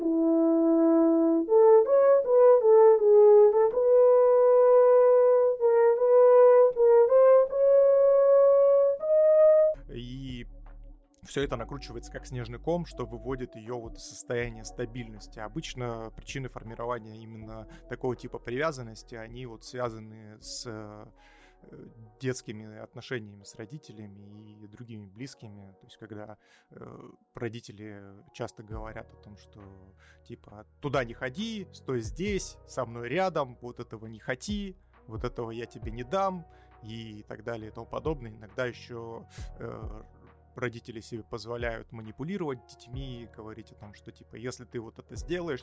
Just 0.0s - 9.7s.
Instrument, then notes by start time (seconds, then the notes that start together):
horn
0.00 E4
1.47 A4
1.85 C#5
2.24 B4
2.61 A4
2.98 G#4
3.52 A4
3.73 B4
5.59 A#4
5.97 B4
6.76 A#4
7.08 C5
7.49 C#5
9.00 D#5